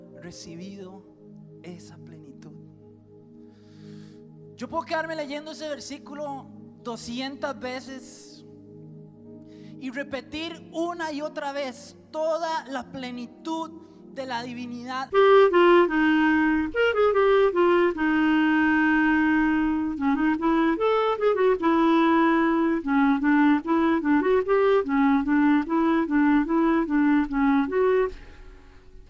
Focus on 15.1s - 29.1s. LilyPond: \new Staff \with { instrumentName = "clarinet" } { \time 4/4 \tempo 4 = 148 g'4 f'4 dis'2 | ais'8 gis'8 g'4 f'4 dis'4~ | dis'1 | cis'8 dis'8 e'4 a'4 gis'8 fis'8 |
e'2. cis'4 | d'4 e'4 d'8 fis'8 g'4 | cis'4 d'4 e'4 d'4 | e'4 d'4 cis'4 fis'4 | }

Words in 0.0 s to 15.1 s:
recibido esa plenitud. Yo puedo quedarme leyendo ese versículo 200 veces y repetir una y otra vez toda la plenitud de la divinidad